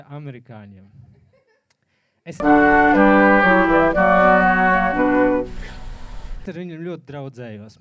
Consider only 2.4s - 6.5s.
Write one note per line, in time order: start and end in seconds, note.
2.40 2.90 D3
2.40 3.42 D4
2.40 2.94 F#4
2.40 2.93 F#5
2.93 3.43 G3
2.93 3.94 G4
2.93 3.41 B4
3.41 3.66 F#3
3.41 3.95 E4
3.41 3.67 C#5
3.66 3.91 E3
3.66 3.78 D5
3.78 3.91 E5
3.93 4.93 F#3
3.93 4.20 A#3
3.93 5.46 F#4
3.93 4.43 D5
4.20 4.70 B3
4.45 4.95 C#5
4.70 4.93 A#3
4.93 5.43 B2
4.93 5.43 D4
4.93 5.46 B4